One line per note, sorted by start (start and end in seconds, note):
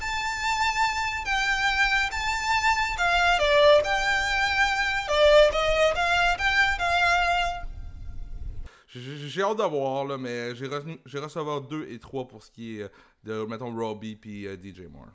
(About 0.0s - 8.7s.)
0.00 1.25 A5
1.25 2.10 G5
2.11 2.96 A5
2.97 3.38 F5
3.38 3.81 D5
3.84 5.08 G5
5.08 5.50 D5
5.51 5.94 D#5
5.95 6.38 F5
6.38 6.78 G5
6.78 7.63 F5